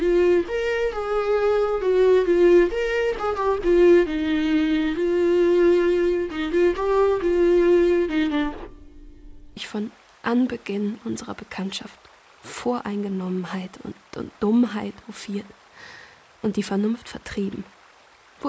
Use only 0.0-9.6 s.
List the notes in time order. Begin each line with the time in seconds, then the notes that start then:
0.00 F4
0.48 A#4
0.92 G#4
1.81 F#4
2.25 F4
2.70 A#4
3.19 G#4
3.36 G4
3.64 F4
4.06 D#4
4.95 F4
6.30 D#4
6.51 F4
6.76 G4
7.21 F4
8.08 D#4
8.30 D4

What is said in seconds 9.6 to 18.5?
ich von Anbeginn unserer Bekanntschaft Voreingenommenheit und, und Dummheit hofiert und die Vernunft vertrieben, wo